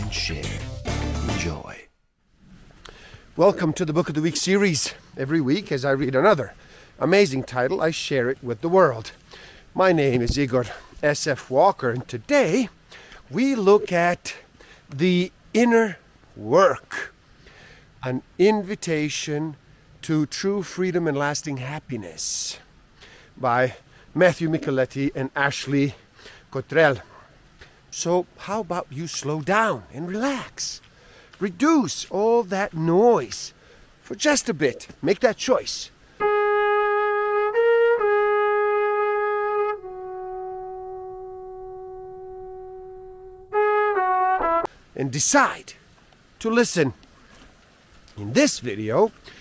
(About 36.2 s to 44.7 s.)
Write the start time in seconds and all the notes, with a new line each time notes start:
36.20 G#4
37.53 A#4
37.98 G#4
39.76 F#4
43.52 G#4
43.95 F#4
44.41 E4